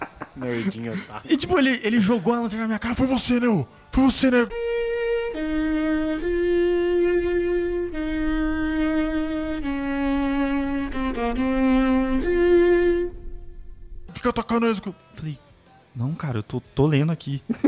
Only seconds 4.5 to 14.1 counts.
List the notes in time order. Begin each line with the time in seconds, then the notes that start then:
4.50 A#4
5.34 D#4
6.21 F4
7.92 D#4
9.62 C#4
10.92 C4
11.15 A#3
11.35 C4
12.23 F4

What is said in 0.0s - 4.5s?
Nerdinho, tá. E tipo, ele, ele jogou a lanterna na minha cara. Foi você, né? Foi você, né?